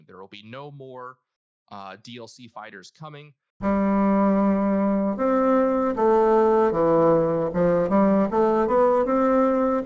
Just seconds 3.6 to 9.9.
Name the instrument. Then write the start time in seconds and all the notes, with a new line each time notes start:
bassoon
3.61 G3
5.17 C4
5.96 A3
6.71 E3
7.53 F3
7.89 G3
8.30 A3
8.67 B3
9.05 C4